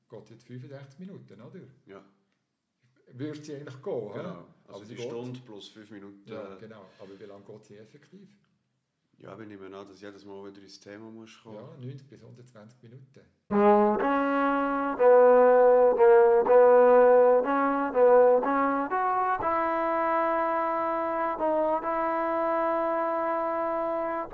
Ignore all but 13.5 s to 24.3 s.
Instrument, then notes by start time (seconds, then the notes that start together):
trombone
13.50 G#3
14.00 C#4
14.97 B3
15.95 A#3
16.47 B3
17.43 C#4
17.92 B3
18.44 C#4
18.90 F#4
19.41 E4
21.38 D#4
21.82 E4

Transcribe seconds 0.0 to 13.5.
Geht jetzt 65 Minuten, oder? Ja, Würde sie eigentlich gehen, genau. Also die Stunde plus fünf Minuten. Ja, äh, genau. Aber wie lange geht sie effektiv? Ja, wir nehmen an, dass jedes Mal wieder ins Thema muss kommen. Ja, 90 bis 120 Minuten.